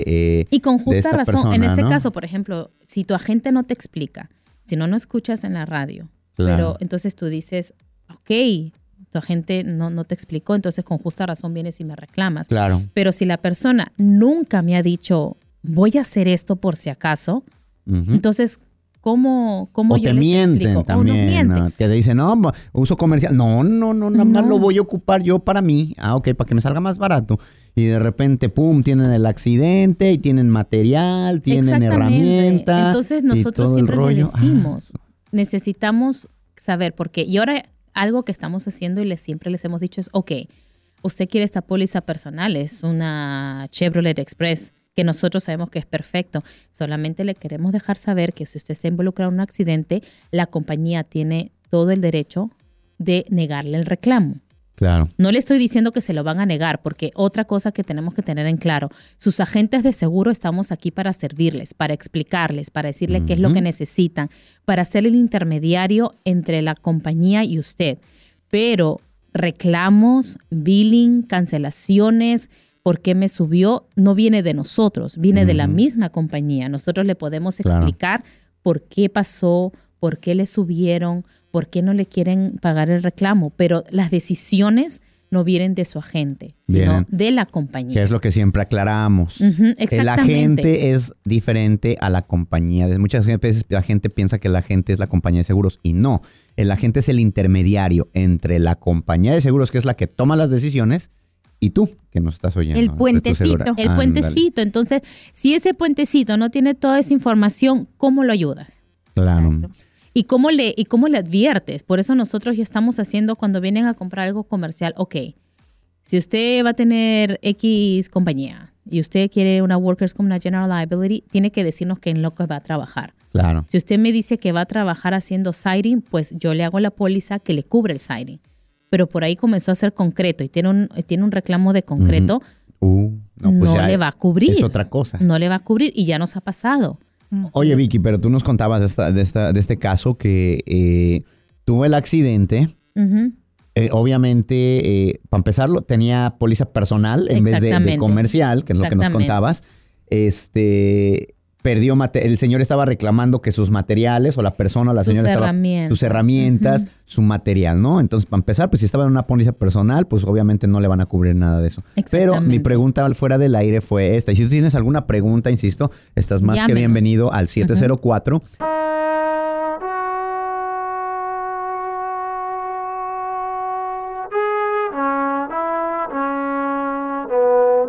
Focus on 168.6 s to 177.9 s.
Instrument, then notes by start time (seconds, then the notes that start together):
trombone
168.60 D#4
169.80 F#4
174.31 G#4
174.91 C#4
175.49 E4
176.09 C#4
177.28 B3